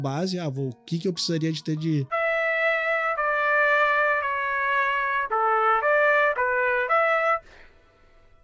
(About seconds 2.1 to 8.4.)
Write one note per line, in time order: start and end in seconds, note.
2.10 3.16 E5
3.16 4.21 D5
4.21 5.28 C#5
5.30 5.81 A4
5.81 6.34 D5
6.36 6.88 B4
6.88 7.41 E5